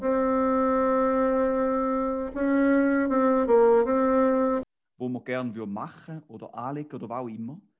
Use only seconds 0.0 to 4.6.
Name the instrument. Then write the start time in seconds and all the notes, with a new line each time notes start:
bassoon
0.00 C4
2.34 C#4
3.08 C4
3.47 A#3
3.84 C4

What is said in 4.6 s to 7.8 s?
die man gerne machen oder anlegen oder was auch immer.